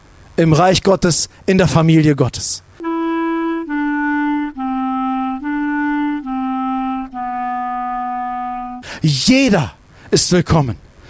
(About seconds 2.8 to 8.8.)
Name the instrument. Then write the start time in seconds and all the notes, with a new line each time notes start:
clarinet
2.80 E4
3.65 D4
4.55 C4
5.40 D4
6.22 C4
7.12 B3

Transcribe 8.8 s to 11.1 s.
Jeder ist willkommen.